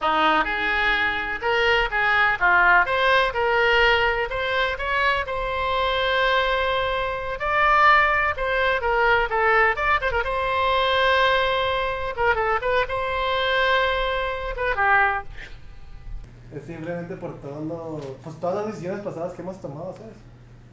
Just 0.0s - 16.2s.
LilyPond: \new Staff \with { instrumentName = "oboe" } { \time 4/4 \tempo 4 = 126 dis'4 gis'2 ais'4 | gis'4 f'4 c''4 ais'4~ | ais'4 c''4 cis''4 c''4~ | c''2.~ c''8 d''8~ |
d''4. c''4 ais'4 a'8~ | a'8 d''8 c''16 ais'16 c''2~ c''8~ | c''4. ais'8 a'8 b'8 c''4~ | c''2~ c''8 b'8 g'4 | }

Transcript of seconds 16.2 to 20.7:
Es simplemente por todos los... Pues todas las decisiones pasadas que hemos tomado, ¿sabes?